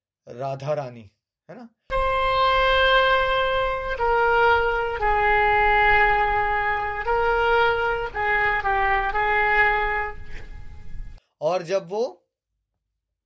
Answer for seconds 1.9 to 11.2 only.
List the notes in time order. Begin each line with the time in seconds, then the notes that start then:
1.90 C5
3.98 A#4
4.99 G#4
7.05 A#4
8.14 G#4
8.63 G4
9.13 G#4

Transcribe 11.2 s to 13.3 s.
और जब वो